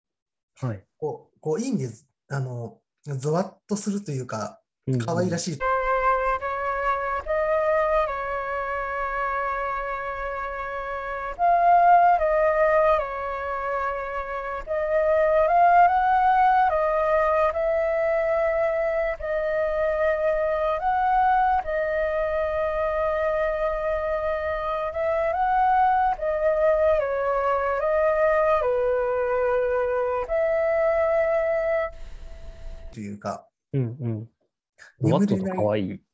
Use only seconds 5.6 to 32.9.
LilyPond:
\new Staff \with { instrumentName = "flute" } { \time 4/4 \tempo 4 = 73 c''4 cis''4 dis''4 cis''4~ | cis''2. f''4 | dis''4 cis''2 dis''4 | f''8 fis''4 dis''4 e''4.~ |
e''8 dis''2 fis''4 dis''8~ | dis''2.~ dis''8 e''8 | fis''4 dis''4 cis''4 dis''4 | b'2 e''2 | }